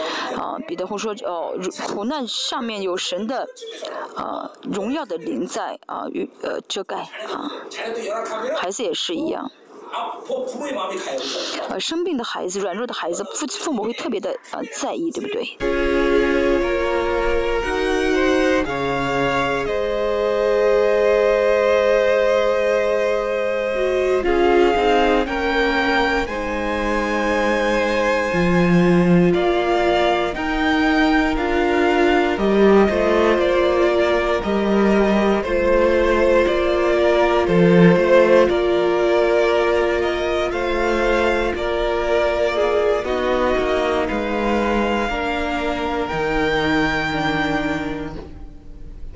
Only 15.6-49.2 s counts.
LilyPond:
<<
  \new Staff \with { instrumentName = "violin" } { \time 4/4 \tempo 4 = 59 cis''2 fis''4 f''4 | dis''1~ | dis''8 f''4 g''4 gis''4.~ | gis''4. f''4 g''4 f''8~ |
f''8 dis''4 d''4 dis''4 c''8~ | c''8 d''4 c''4 d''4. | dis''8 f''4 d''4. dis''4 | f''2 g''2 | }
  \new Staff \with { instrumentName = "violin" } { \time 4/4 gis'4 ais'4. c''8 cis''4 | c''1~ | c''8 gis'4 ais'4 c''4.~ | c''4. d''4 ais'4.~ |
ais'4 c''4 ais'4. c''8~ | c''4 ais'8 a'8 c''8 ais'4.~ | ais'8 c''4 ais'4 gis'8 fis'4 | b'4 ais'2. | }
  \new Staff \with { instrumentName = "viola" } { \time 4/4 f'2 fis'4 gis'4~ | gis'1 | fis'8 f'8 dis'8 cis'4 dis'4.~ | dis'8 f'2 dis'4 f'8~ |
f'8 g'8 f'4. g'4 f'8~ | f'1~ | f'2. dis'4~ | dis'4 d'4 dis'4 d'4 | }
  \new Staff \with { instrumentName = "cello" } { \time 4/4 cis'4 ais4 dis'4 cis4 | gis1~ | gis8 cis'8 c'8 ais4 gis4.~ | gis8 f4 ais4 dis'4 d'8~ |
d'8 g8 a8 ais4 g4 a8~ | a8 ais4 f8 a8 ais4.~ | ais8 a4 ais4. b8 ais8 | gis4 ais4 dis2 | }
>>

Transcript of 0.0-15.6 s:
啊，彼得会说哦，苦难上面有神的啊荣耀的灵在啊，呃遮盖啊，孩子也是一样。呃，生病的孩子、软弱的孩子，父、父母会特别的呃在意，对不对？